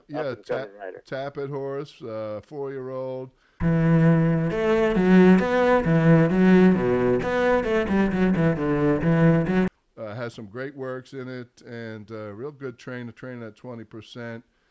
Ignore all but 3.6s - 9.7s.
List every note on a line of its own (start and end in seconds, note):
3.61 4.50 E3
4.50 4.95 A3
4.95 5.39 F#3
5.39 5.84 B3
5.84 6.29 E3
6.30 6.75 F#3
6.75 7.20 B2
7.23 7.64 B3
7.64 7.86 A3
7.89 8.11 G3
8.12 8.34 F#3
8.35 8.56 E3
8.56 9.01 D3
9.01 9.46 E3
9.47 9.68 F#3